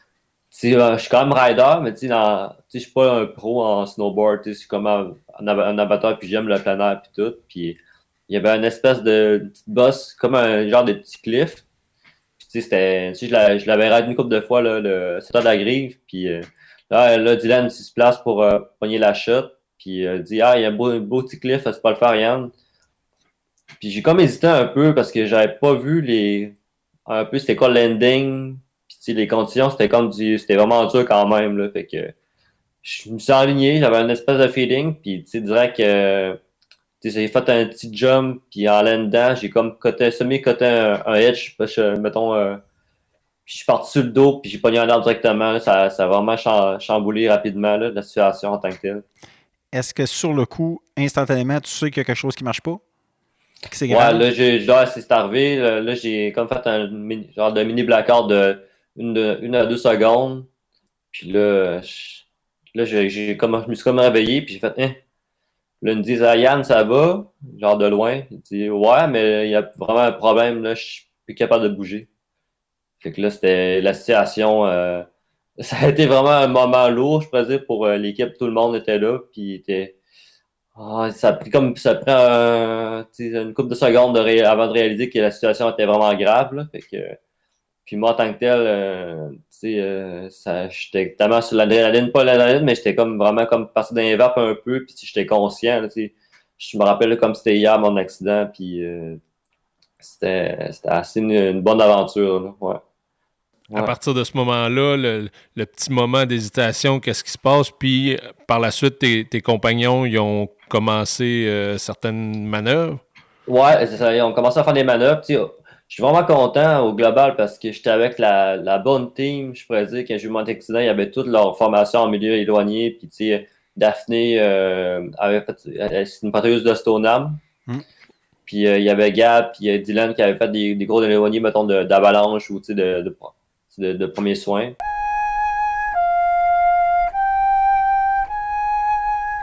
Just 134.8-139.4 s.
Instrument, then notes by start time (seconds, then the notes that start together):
flute
134.80 G#5
135.94 F5
137.11 G5
138.27 G#5